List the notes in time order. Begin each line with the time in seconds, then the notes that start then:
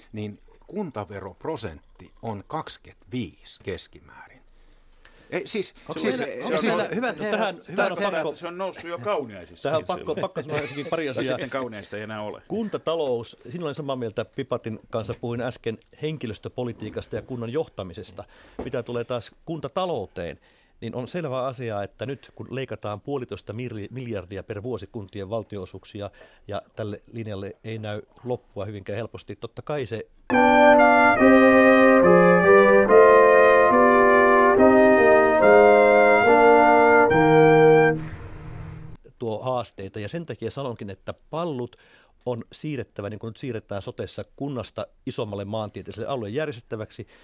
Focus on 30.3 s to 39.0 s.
30.30 B3 D4 D5 G5
30.78 F5
31.16 C4 G4 C5 D#5
32.01 F3 G#4 D5
32.42 G3 G4 B4
32.86 A3 F4 C5 D#5
33.69 B3 G4 D5
34.56 C4 D#4 D#5
34.97 A#3
35.37 G#3 C5 F5
36.23 A#3 D4 A#4
37.09 D#3 A#3 G5